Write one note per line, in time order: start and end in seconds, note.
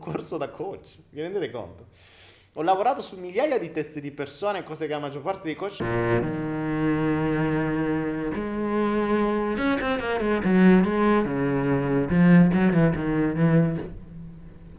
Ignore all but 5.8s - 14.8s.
5.80 6.21 A#2
6.21 8.31 D#3
8.34 9.57 G#3
9.57 9.78 C#4
9.81 9.99 C4
9.99 10.20 A#3
10.20 10.41 G#3
10.44 10.84 F#3
10.84 11.25 G#3
11.25 12.09 C#3
12.09 12.51 F3
12.53 12.72 F#3
12.72 12.93 E3
12.95 13.35 D#3
13.35 13.77 E3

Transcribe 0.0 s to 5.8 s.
corso da coach, vi rendete conto? Ho lavorato su migliaia di test di persone, cose che la maggior parte dei coach